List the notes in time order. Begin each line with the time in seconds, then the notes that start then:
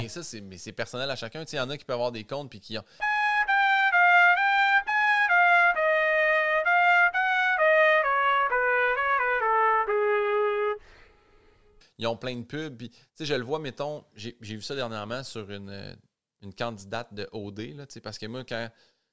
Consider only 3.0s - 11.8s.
3.00 G#5
3.47 G5
3.92 F5
4.36 G5
4.86 G#5
5.29 F5
5.75 D#5
6.65 F5
7.13 F#5
7.58 D#5
8.03 C#5
8.50 B4
8.96 C#5
9.19 B4
9.41 A4
9.87 G#4